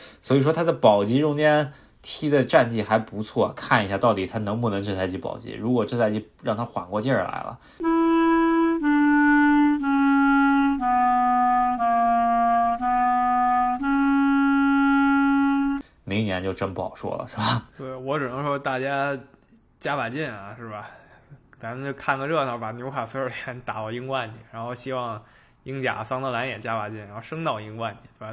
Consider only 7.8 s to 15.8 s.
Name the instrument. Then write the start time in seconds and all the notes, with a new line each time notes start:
clarinet
7.80 E4
8.80 D4
9.79 C#4
10.78 B3
11.77 A#3
12.79 B3
13.80 C#4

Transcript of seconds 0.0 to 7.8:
所以说他的保级中间踢的战绩还不错，看一下到底他能不能这赛季保级。如果这赛季让他缓过劲儿来了，